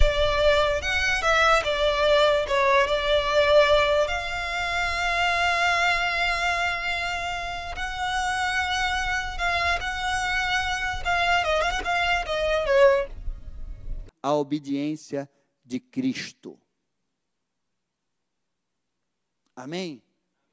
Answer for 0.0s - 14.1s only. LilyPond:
\new Staff \with { instrumentName = "violin" } { \time 4/4 \tempo 4 = 147 d''2 fis''4 e''4 | d''2 cis''4 d''4~ | d''2 f''2~ | f''1~ |
f''2. fis''4~ | fis''2. f''4 | fis''2. f''4 | dis''8 f''16 fis''16 f''4 dis''4 cis''4 | }